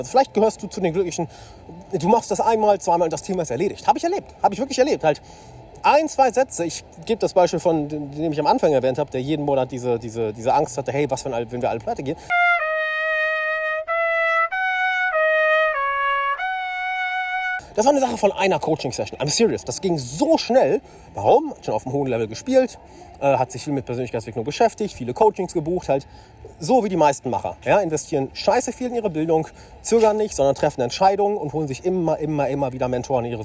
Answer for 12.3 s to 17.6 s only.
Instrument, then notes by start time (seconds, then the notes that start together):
trumpet
12.30 F5
12.59 D#5
13.87 E5
14.50 F#5
15.12 D#5
15.73 C#5
16.38 F#5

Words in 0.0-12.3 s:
Also vielleicht gehörst du zu den Glücklichen, du machst das einmal, zweimal und das Thema ist erledigt. Habe ich erlebt, habe ich wirklich erlebt. Halt ein, zwei Sätze, ich gebe das Beispiel von, dem ich am Anfang erwähnt habe, der jeden Monat diese, diese, diese Angst hatte, hey, was, wenn, wenn wir alle pleite gehen.